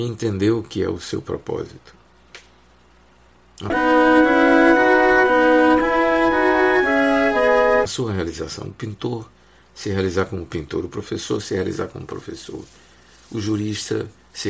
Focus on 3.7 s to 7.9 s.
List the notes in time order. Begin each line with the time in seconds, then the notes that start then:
3.70 B3 D#4 B4 F#5
4.22 C#4 E4
4.75 D#4 F#4
5.26 B3 D#4
5.78 E4 G#5
6.30 D#4 F#4
6.82 C#4 G#4 E5
7.32 B3 D#5